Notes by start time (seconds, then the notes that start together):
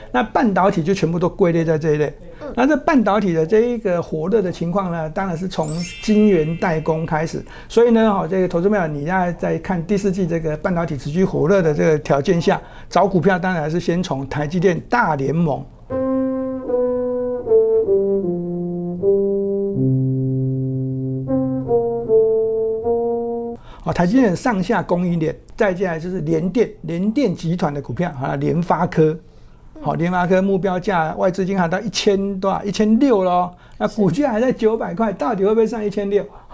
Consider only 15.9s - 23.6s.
15.90 C4
16.66 B3
17.46 A3
17.86 G3
18.22 F3
19.01 G3
19.74 C3
21.27 C4
21.67 A#3
22.06 A3
22.82 A#3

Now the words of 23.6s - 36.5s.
哦台积电上下供应链，再接下来就是联电联电集团的股票啊，联发科。好，联发科目标价外资金还到一千多？一千六喽。那股价还在九百块，到底会不会上一千六？